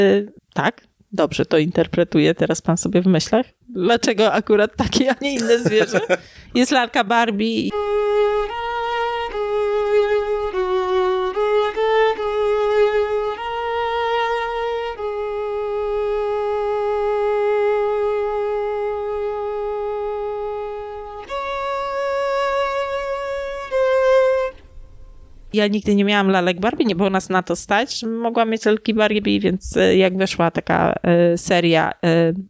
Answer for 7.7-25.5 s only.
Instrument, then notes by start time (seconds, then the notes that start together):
violin
7.70 G#4
8.49 A#4
9.32 G#4
10.53 F#4
11.33 G#4
11.75 A4
12.16 G#4
13.37 A#4
14.96 G#4
21.28 C#5
23.70 C5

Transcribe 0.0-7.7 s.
tak, dobrze to interpretuje teraz pan sobie w myślach. Dlaczego akurat takie, a nie inne zwierzę. Jest lalka Barbie.